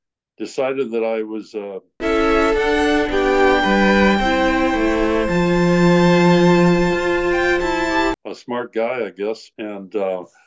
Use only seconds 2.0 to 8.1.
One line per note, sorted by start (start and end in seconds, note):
2.00 2.54 C#4
2.00 2.55 E4
2.00 3.09 A4
2.00 2.55 E5
2.54 3.08 D4
2.54 4.20 D4
2.54 3.10 F#5
3.09 3.64 B3
3.09 3.62 G4
3.09 5.28 G5
3.62 4.19 G3
3.62 4.17 B4
4.18 4.73 C4
4.18 5.29 E4
4.18 8.14 C5
4.73 5.27 A3
5.28 6.92 F3
5.28 7.88 F4
5.28 7.31 A5
6.92 7.60 F4
7.31 7.59 G5
7.60 8.14 E4
7.60 8.14 A5
7.89 8.14 G4